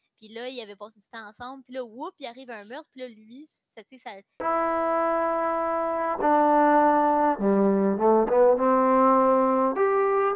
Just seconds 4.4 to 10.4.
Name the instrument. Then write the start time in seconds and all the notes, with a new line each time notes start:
trombone
4.40 E4
6.21 D4
7.39 G3
7.97 A3
8.28 B3
8.57 C4
9.75 G4